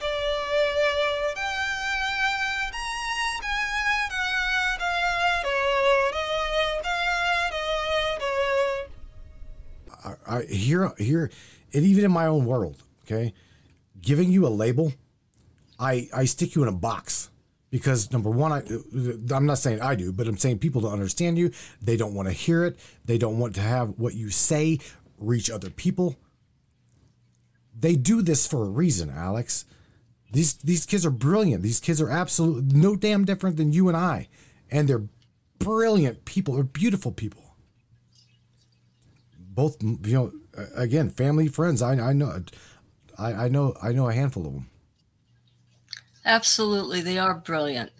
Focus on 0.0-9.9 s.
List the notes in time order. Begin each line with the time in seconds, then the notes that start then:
0.00 D5
1.35 G5
2.72 A#5
3.42 G#5
4.09 F#5
4.79 F5
5.44 C#5
6.12 D#5
6.84 F5
7.51 D#5
8.19 C#5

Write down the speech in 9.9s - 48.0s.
I, I here here, and even in my own world, okay, giving you a label, I I stick you in a box because number one, I I'm not saying I do, but I'm saying people don't understand you. They don't want to hear it. They don't want to have what you say reach other people. They do this for a reason, Alex. These these kids are brilliant. These kids are absolutely no damn different than you and I, and they're brilliant people. They're beautiful people. Both, you know, again, family, friends. I, I know, I, I know, I know a handful of them. Absolutely, they are brilliant.